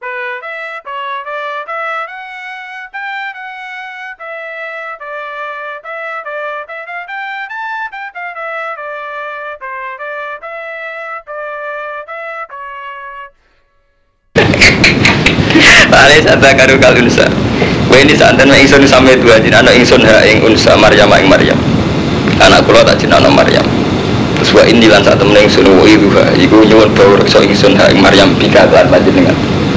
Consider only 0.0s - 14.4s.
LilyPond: \new Staff \with { instrumentName = "trumpet" } { \time 4/4 \tempo 4 = 144 b'4 e''4 cis''4 d''4 | e''4 fis''2 g''4 | fis''2 e''2 | d''2 e''4 d''4 |
e''8 f''8 g''4 a''4 g''8 f''8 | e''4 d''2 c''4 | d''4 e''2 d''4~ | d''4 e''4 cis''2 | }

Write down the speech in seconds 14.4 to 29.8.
Tali sata karu kalunsa Wah ini saat dan ingsun sampai dua jin anak ingsun ha ing unsa Maryam ing Maryam. Anak kula tak jin anak Maryam. Terus wa ini lan saat temen ingsun wa itu ha iku nyuwun bau reksa ingsun ha ing Maryam. Bika lan panjenengan